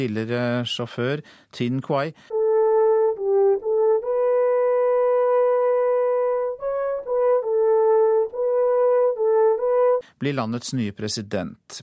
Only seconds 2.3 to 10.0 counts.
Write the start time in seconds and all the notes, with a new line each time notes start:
2.30 A4
3.16 G4
3.62 A4
4.02 B4
6.59 C#5
7.05 B4
7.43 A4
8.33 B4
9.16 A4
9.58 B4